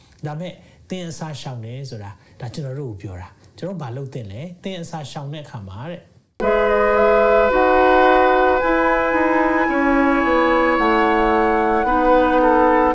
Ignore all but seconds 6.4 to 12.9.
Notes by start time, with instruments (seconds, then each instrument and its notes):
6.40 bassoon G#3, clarinet G#4, oboe B4, flute E5
6.68 flute D#5
6.95 flute E5
7.49 bassoon D#4, clarinet F#4, flute F#5
8.59 bassoon E4, clarinet E4, flute G#5
9.12 bassoon D#4
9.68 bassoon C#4, oboe C#5
10.23 bassoon B3
10.77 bassoon A3, flute F#5
11.83 bassoon B3, clarinet D#4, oboe B4
12.41 oboe A4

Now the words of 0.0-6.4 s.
ဒါပေမဲ့သင်အစာရှောင်တယ်ဆိုတာဒါကျွန်တော်တို့ကိုပြောတာကျွန်တော်ဘာလုပ်သင့်လဲသင်အစာရှောင်တဲ့အခါမှာတဲ့